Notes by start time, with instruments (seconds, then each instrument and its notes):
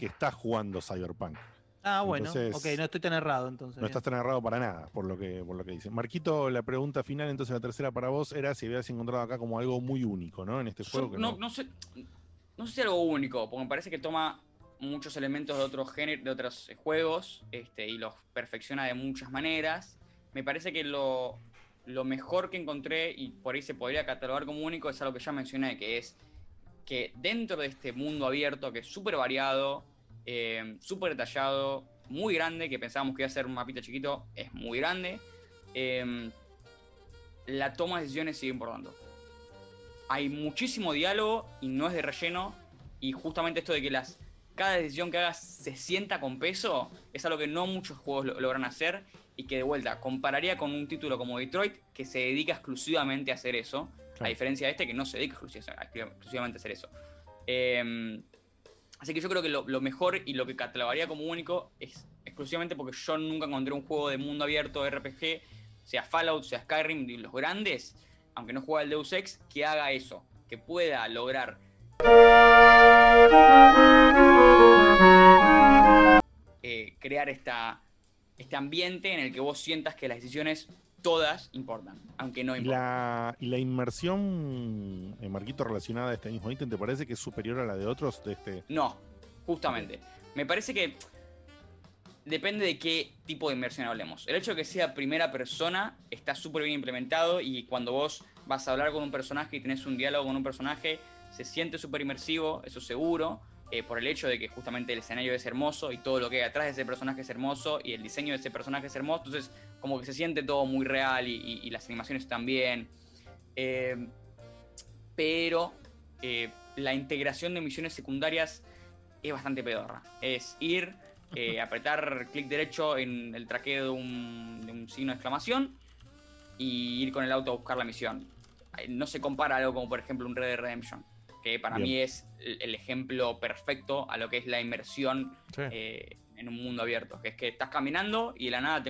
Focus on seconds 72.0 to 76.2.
72.00 bassoon A#3, clarinet A#4, oboe D5, flute F5
73.29 bassoon D#4, oboe D#5, flute G5
73.47 bassoon C#4
73.71 bassoon C4, clarinet D#4, flute G#5
74.11 bassoon C#4, clarinet F4, oboe C#5
74.34 bassoon B3
74.57 bassoon A#3
74.76 bassoon G#3
74.97 bassoon F#3, clarinet F#4, flute A#5
75.37 bassoon G#3, clarinet D#4, flute G#5
75.60 clarinet C#4
75.82 clarinet D#4, oboe C5
76.03 flute F#5